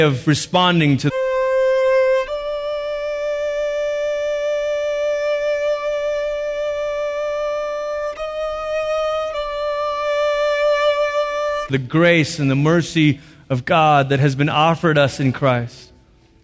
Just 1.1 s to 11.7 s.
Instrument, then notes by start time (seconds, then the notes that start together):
violin
1.10 C5
2.27 D5
8.16 D#5
9.33 D5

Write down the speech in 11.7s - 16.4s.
the grace and the mercy of God that has been offered us in Christ.